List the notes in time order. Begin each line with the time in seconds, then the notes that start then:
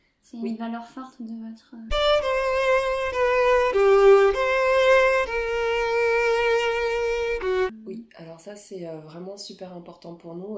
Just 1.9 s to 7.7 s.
1.91 D5
2.21 C5
3.12 B4
3.72 G4
4.34 C5
5.26 A#4
7.41 F#4